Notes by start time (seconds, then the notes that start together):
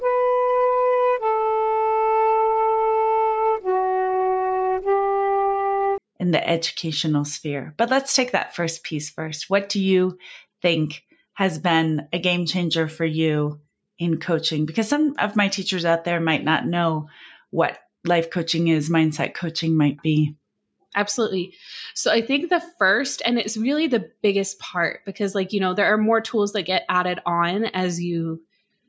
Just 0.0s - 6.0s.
0.00 B4
1.19 A4
3.59 F#4
4.81 G4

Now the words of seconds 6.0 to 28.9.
in the educational sphere? But let's take that first piece first. What do you think has been a game changer for you in coaching? Because some of my teachers out there might not know what life coaching is, mindset coaching might be. Absolutely. So I think the first, and it's really the biggest part because, like, you know, there are more tools that get added on as you